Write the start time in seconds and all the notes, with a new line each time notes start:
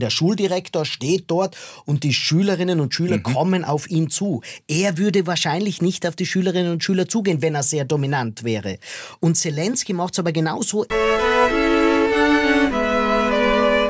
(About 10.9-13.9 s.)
10.90 A3 A4 C#5 E5
11.18 B3 B4
11.48 C#4 E4 A4
12.09 D4 F#5
12.41 C#4
12.69 G#3 B3 B4 E5
13.31 D5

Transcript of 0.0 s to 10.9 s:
Der Schuldirektor steht dort und die Schülerinnen und Schüler mhm. kommen auf ihn zu. Er würde wahrscheinlich nicht auf die Schülerinnen und Schüler zugehen, wenn er sehr dominant wäre. Und Zelensky macht es aber genauso.